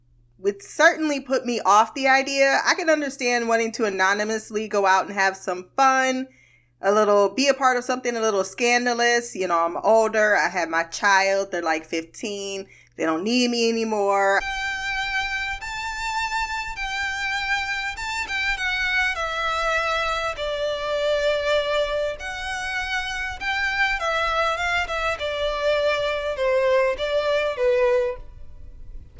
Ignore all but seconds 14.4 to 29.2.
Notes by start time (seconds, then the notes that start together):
14.40 G5
15.60 A5
16.76 G5
17.96 A5
18.28 G5
18.57 F#5
19.15 E5
20.36 D5
22.19 F#5
23.39 G5
23.99 E5
24.57 F5
24.87 E5
25.19 D5
26.36 C5
26.98 D5
27.56 B4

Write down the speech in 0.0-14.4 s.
would certainly put me off the idea. I can understand wanting to anonymously go out and have some fun, a little, be a part of something a little scandalous. You know, I'm older. I have my child. They're like 15. They don't need me anymore.